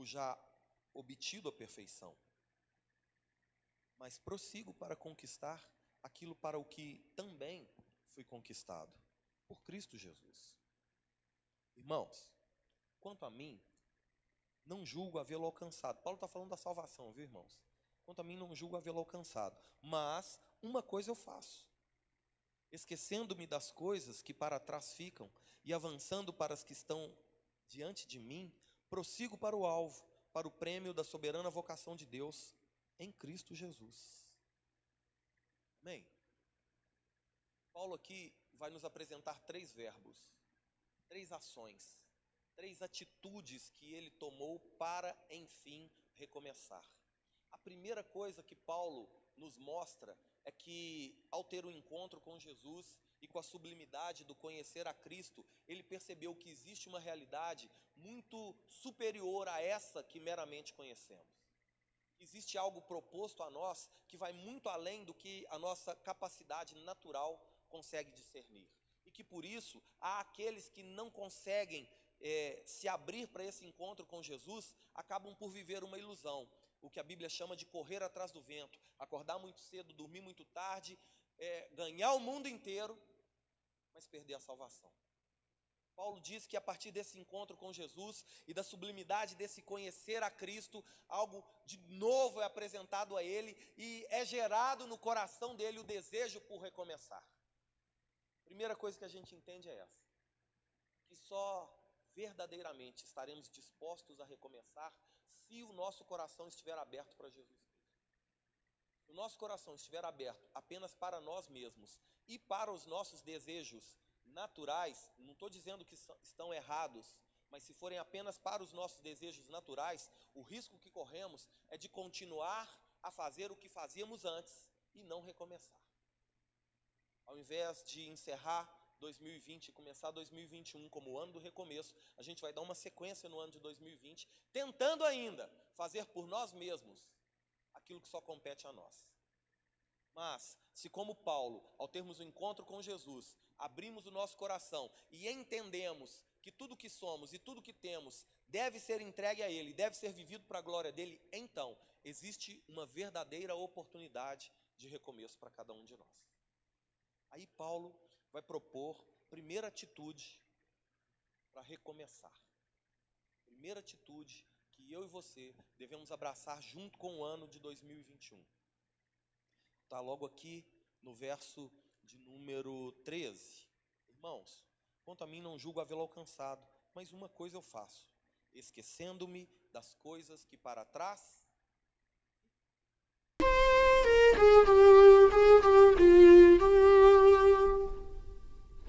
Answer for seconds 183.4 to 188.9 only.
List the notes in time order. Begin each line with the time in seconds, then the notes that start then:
183.40 C5
184.04 A#4
184.36 G#4
184.65 G4
185.31 G#4
185.62 G4
185.98 F4
186.59 G4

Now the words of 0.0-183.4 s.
já obtido a perfeição, mas prossigo para conquistar aquilo para o que também fui conquistado por Cristo Jesus. Irmãos, quanto a mim, não julgo havê-lo alcançado. Paulo está falando da salvação, viu, irmãos? Quanto a mim, não julgo havê-lo alcançado. Mas uma coisa eu faço: esquecendo-me das coisas que para trás ficam e avançando para as que estão diante de mim, prossigo para o alvo, para o prêmio da soberana vocação de Deus em Cristo Jesus. Amém? Paulo aqui vai nos apresentar três verbos, três ações, três atitudes que ele tomou para, enfim, recomeçar. A primeira coisa que Paulo nos mostra é que, ao ter um encontro com Jesus e com a sublimidade do conhecer a Cristo, ele percebeu que existe uma realidade muito superior a essa que meramente conhecemos. Existe algo proposto a nós que vai muito além do que a nossa capacidade natural consegue discernir. E que por isso há aqueles que não conseguem é, se abrir para esse encontro com Jesus, acabam por viver uma ilusão. O que a Bíblia chama de correr atrás do vento, acordar muito cedo, dormir muito tarde, é, ganhar o mundo inteiro, mas perder a salvação. Paulo diz que a partir desse encontro com Jesus e da sublimidade desse conhecer a Cristo, algo de novo é apresentado a ele e é gerado no coração dele o desejo por recomeçar. Primeira coisa que a gente entende é essa: que só verdadeiramente estaremos dispostos a recomeçar se o nosso coração estiver aberto para Jesus Cristo. Se o nosso coração estiver aberto apenas para nós mesmos e para os nossos desejos naturais, não estou dizendo que estão errados, mas se forem apenas para os nossos desejos naturais, o risco que corremos é de continuar a fazer o que fazíamos antes e não recomeçar. Ao invés de encerrar 2020 e começar 2021 como o ano do recomeço, a gente vai dar uma sequência no ano de 2020, tentando ainda fazer por nós mesmos aquilo que só compete a nós. Mas, se como Paulo, ao termos o um encontro com Jesus, abrimos o nosso coração e entendemos que tudo que somos e tudo que temos deve ser entregue a Ele, deve ser vivido para a glória dele, então existe uma verdadeira oportunidade de recomeço para cada um de nós. Aí Paulo vai propor primeira atitude para recomeçar. Primeira atitude que eu e você devemos abraçar junto com o ano de 2021. Está logo aqui no verso de número 13. Irmãos, quanto a mim não julgo havê-lo alcançado, mas uma coisa eu faço, esquecendo-me das coisas que para trás